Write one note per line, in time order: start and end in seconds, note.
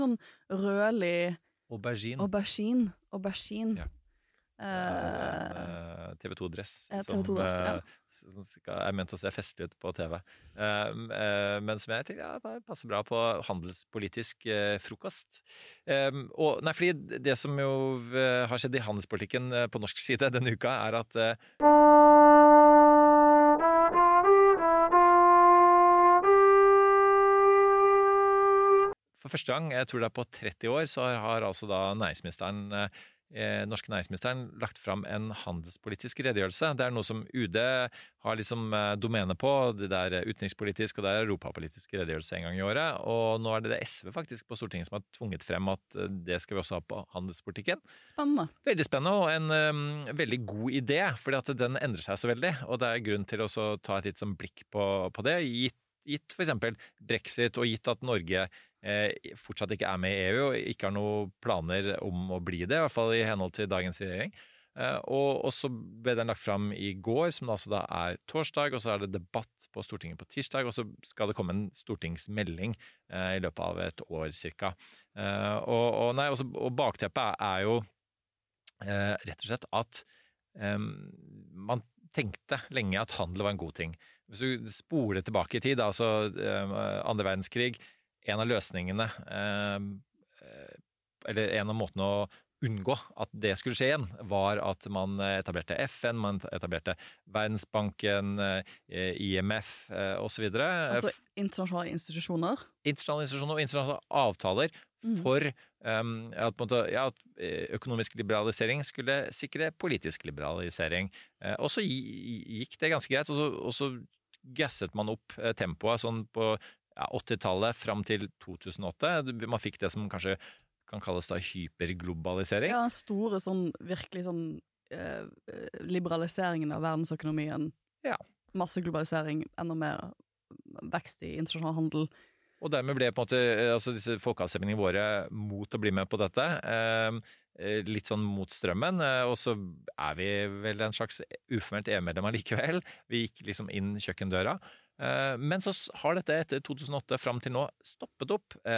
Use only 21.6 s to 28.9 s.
21.60 23.58 D4
23.58 23.92 E4
23.92 24.23 F4
24.23 24.57 G4
24.57 24.91 E4
24.91 26.23 F4
26.23 28.90 G4